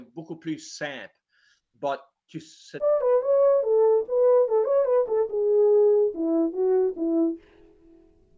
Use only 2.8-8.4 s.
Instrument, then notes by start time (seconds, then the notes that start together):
horn
2.80 D5
3.01 B4
3.22 C#5
3.63 A4
4.08 B4
4.48 A4
4.64 C#5
4.85 B4
5.07 A4
5.29 G#4
6.14 E4
6.52 F#4
6.96 E4